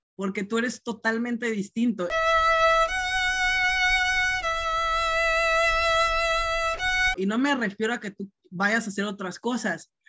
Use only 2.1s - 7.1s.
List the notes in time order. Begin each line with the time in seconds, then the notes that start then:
2.10 E5
2.88 F#5
4.42 E5
6.78 F#5